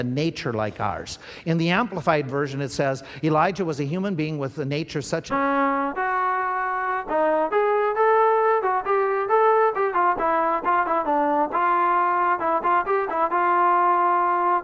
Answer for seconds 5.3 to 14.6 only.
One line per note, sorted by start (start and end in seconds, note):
5.30 5.95 C#4
5.95 7.07 F#4
7.09 7.51 D#4
7.51 7.95 G#4
7.95 8.62 A4
8.62 8.84 F#4
8.85 9.29 G4
9.29 9.73 A4
9.75 9.93 G4
9.93 10.16 F4
10.18 10.63 E4
10.64 10.86 F4
10.86 11.05 E4
11.05 11.49 D4
11.52 12.39 F4
12.39 12.62 E4
12.63 12.85 F4
12.86 13.08 G4
13.09 13.30 E4
13.30 14.63 F4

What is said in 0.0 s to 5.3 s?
a nature like ours. In the Amplified version, it says Elijah was a human being with a nature such